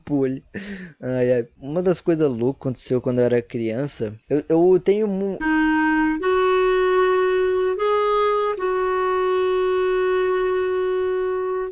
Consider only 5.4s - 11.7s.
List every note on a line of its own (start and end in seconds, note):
5.40 6.19 D#4
6.19 7.76 F#4
7.76 8.55 G#4
8.57 11.71 F#4